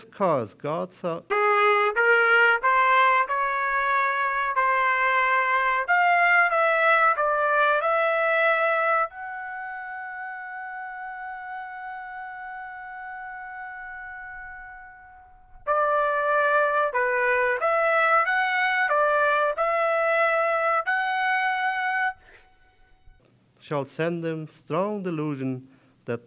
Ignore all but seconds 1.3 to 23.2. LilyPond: \new Staff \with { instrumentName = "trumpet" } { \time 4/4 \tempo 4 = 92 gis'4 ais'4 c''4 cis''4~ | cis''4 c''2 f''4 | e''4 d''4 e''2 | fis''1~ |
fis''1~ | fis''2 d''2 | b'4 e''4 fis''4 d''4 | e''2 fis''2 | }